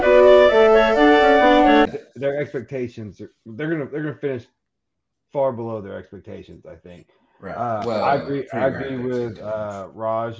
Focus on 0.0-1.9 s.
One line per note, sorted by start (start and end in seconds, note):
0.00 0.49 B3
0.00 0.49 F#4
0.00 0.23 B4
0.00 0.48 D5
0.24 0.71 D5
0.48 0.96 A3
0.48 1.42 A4
0.48 0.95 E5
0.73 0.95 C#5
0.95 1.19 D4
0.95 1.65 D5
0.95 1.85 F#5
1.21 1.39 C#4
1.39 1.62 B3
1.39 1.85 D4
1.65 1.85 A3
1.65 1.85 C#5